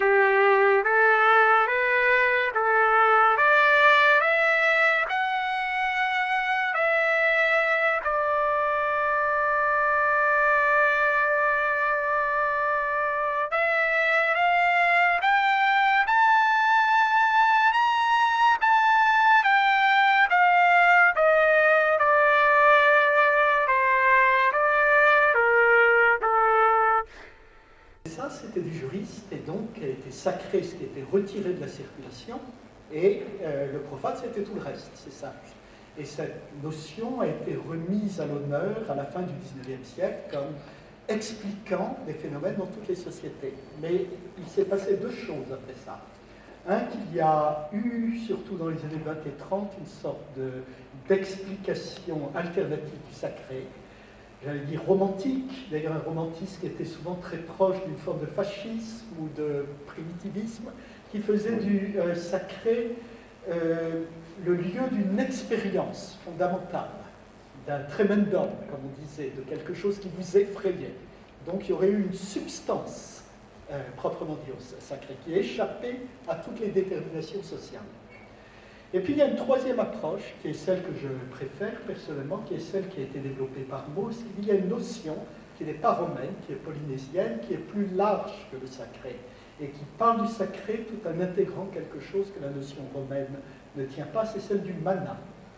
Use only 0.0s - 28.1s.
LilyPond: \new Staff \with { instrumentName = "trumpet" } { \time 4/4 \tempo 4 = 71 g'4 a'4 b'4 a'4 | d''4 e''4 fis''2 | e''4. d''2~ d''8~ | d''1 |
e''4 f''4 g''4 a''4~ | a''4 ais''4 a''4 g''4 | f''4 dis''4 d''2 | c''4 d''4 ais'4 a'4 | }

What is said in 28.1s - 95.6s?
ça, c'était des juristes, et donc était sacré ce qui était retiré de la circulation, et euh, le profane c'était tout le reste, c'est ça. Et cette notion a été remise à l'honneur à la fin du XIXe siècle comme expliquant des phénomènes dans toutes les sociétés. Mais il s'est passé deux choses après ça. Un, qu'il y a eu, surtout dans les années 20 et 30, une sorte d'explication alternative du sacré, j'allais dire romantique, d'ailleurs un romantisme qui était souvent très proche d'une forme de fascisme ou de primitivisme, qui faisait du euh, sacré euh, le lieu d'une expérience fondamentale, d'un tremendum, comme on disait, de quelque chose qui vous effrayait. Donc il y aurait eu une substance euh, proprement dit au sacré, qui échappait à toutes les déterminations sociales. Et puis il y a une troisième approche, qui est celle que je préfère personnellement, qui est celle qui a été développée par Mauss. Il y a une notion qui n'est pas romaine, qui est polynésienne, qui est plus large que le sacré, et qui parle du sacré tout en intégrant quelque chose que la notion romaine ne tient pas, c'est celle du mana.